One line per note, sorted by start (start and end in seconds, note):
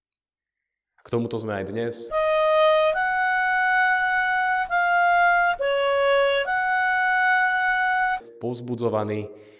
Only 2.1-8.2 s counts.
2.10 2.93 D#5
2.93 4.67 F#5
4.68 5.55 F5
5.58 6.45 C#5
6.45 8.19 F#5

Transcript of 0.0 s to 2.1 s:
A k tomuto sme aj dnes